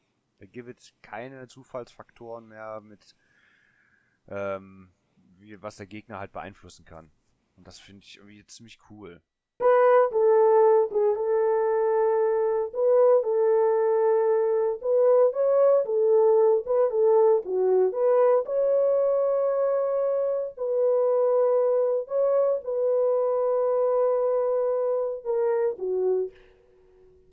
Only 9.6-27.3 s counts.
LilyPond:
\new Staff \with { instrumentName = "horn" } { \time 4/4 \tempo 4 = 115 b'4 a'4. gis'8 a'4~ | a'2 b'4 a'4~ | a'2 b'4 cis''4 | a'4. b'8 a'4 fis'4 |
b'4 cis''2.~ | cis''4 b'2. | cis''4 b'2.~ | b'2 ais'4 fis'4 | }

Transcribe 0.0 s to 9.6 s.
Da gibt es keine Zufallsfaktoren mehr mit, ähm, wie, was der Gegner halt beeinflussen kann. Und das finde ich irgendwie ziemlich cool.